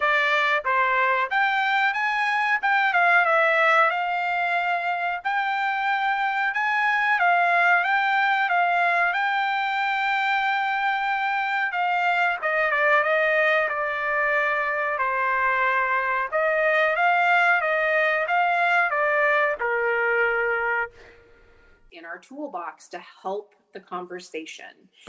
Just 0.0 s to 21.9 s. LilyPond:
\new Staff \with { instrumentName = "trumpet" } { \time 4/4 \tempo 4 = 92 d''4 c''4 g''4 gis''4 | g''8 f''8 e''4 f''2 | g''2 gis''4 f''4 | g''4 f''4 g''2~ |
g''2 f''4 dis''8 d''8 | dis''4 d''2 c''4~ | c''4 dis''4 f''4 dis''4 | f''4 d''4 ais'2 | }